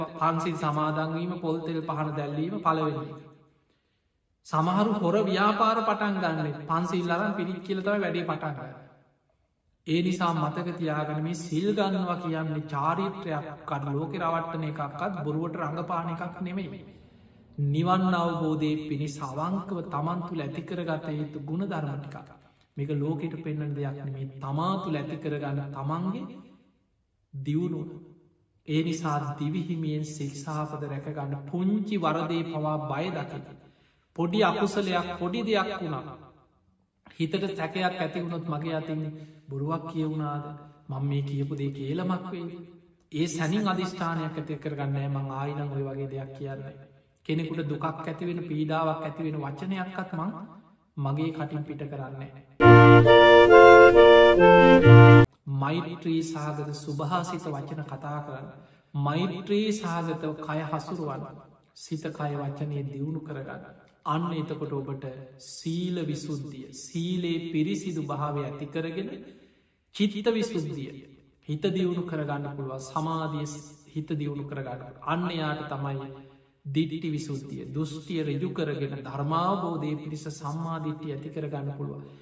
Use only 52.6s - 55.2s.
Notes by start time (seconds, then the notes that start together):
52.60 A#2 D4 F4 A#4
53.04 A#3 F4 A#4 D5
53.47 A3 C5 F5
53.92 A#3 A#4 D5
54.36 F3 A4 C5
54.58 C4
54.80 A#2 D4 F4 A#4